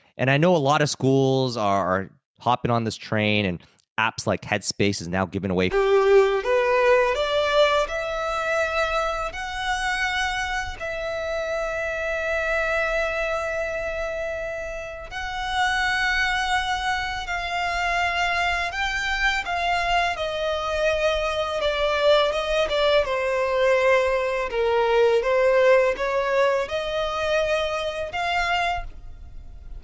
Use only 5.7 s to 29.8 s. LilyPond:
\new Staff \with { instrumentName = "violin" } { \time 4/4 \tempo 4 = 83 g'4 b'4 d''4 e''4~ | e''4 fis''2 e''4~ | e''1~ | e''4 fis''2. |
f''2 g''4 f''4 | dis''2 d''4 dis''8 d''8 | c''2 ais'4 c''4 | cis''4 dis''2 f''4 | }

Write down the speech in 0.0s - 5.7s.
And I know a lot of schools are, are hopping on this train and apps like Headspace is now giving away